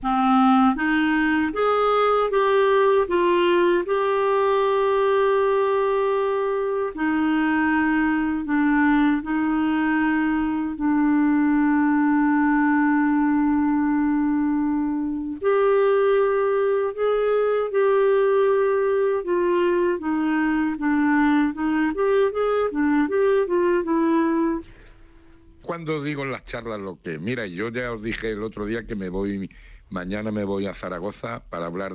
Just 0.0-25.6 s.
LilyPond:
\new Staff \with { instrumentName = "clarinet" } { \time 4/4 \tempo 4 = 78 c'4 dis'4 gis'4 g'4 | f'4 g'2.~ | g'4 dis'2 d'4 | dis'2 d'2~ |
d'1 | g'2 gis'4 g'4~ | g'4 f'4 dis'4 d'4 | dis'8 g'8 gis'8 d'8 g'8 f'8 e'4 | }